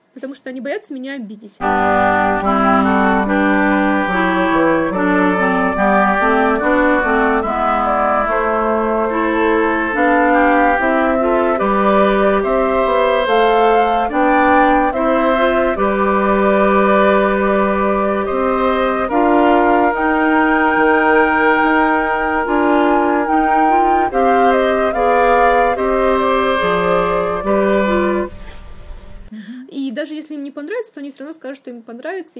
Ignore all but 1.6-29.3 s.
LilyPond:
<<
  \new Staff \with { instrumentName = "flute" } { \time 4/4 \tempo 4 = 72 g'4. a'8 b'4 cis''4 | d''2. e''8 d''8 | c''2 f''4 e''4 | d''4 e''4 f''4 g''4 |
e''4 d''2. | dis''4 f''4 g''2~ | g''4 gis''4 g''4 f''8 dis''8 | f''4 dis''8 d''2~ d''8 | }
  \new Staff \with { instrumentName = "oboe" } { \time 4/4 d'4 e'8 fis'8 g'2 | a'4 g'4 fis'4 e'4~ | e'4 a'4. g'4 a'8 | b'4 c''2 d''4 |
c''4 b'2. | c''4 ais'2.~ | ais'2. c''4 | d''4 c''2 b'4 | }
  \new Staff \with { instrumentName = "clarinet" } { \time 4/4 b4 c'4 d'4 e'4 | d'8 c'8 b8 c'8 d'8 c'8 b4 | a4 e'4 d'4 e'8 f'8 | g'2 a'4 d'4 |
e'8 f'8 g'2.~ | g'4 f'4 dis'2~ | dis'4 f'4 dis'8 f'8 g'4 | gis'4 g'4 gis'4 g'8 f'8 | }
  \new Staff \with { instrumentName = "bassoon" } { \time 4/4 g,4 g2 fis8 e8 | fis4 g8 a8 b8 a8 gis4 | a2 b4 c'4 | g4 c'8 b8 a4 b4 |
c'4 g2. | c'4 d'4 dis'4 dis4 | dis'4 d'4 dis'4 c'4 | b4 c'4 f4 g4 | }
>>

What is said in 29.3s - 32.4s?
Мгм. И даже если им не понравится, то они все равно скажут, что им понравится.